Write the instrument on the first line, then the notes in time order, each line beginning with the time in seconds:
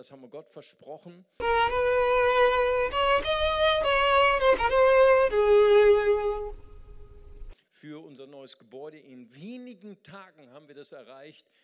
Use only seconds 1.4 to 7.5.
violin
1.40 A#4
1.69 B4
2.91 C#5
3.24 D#5
3.84 C#5
4.40 C5
4.58 A#4
4.69 C5
5.29 G#4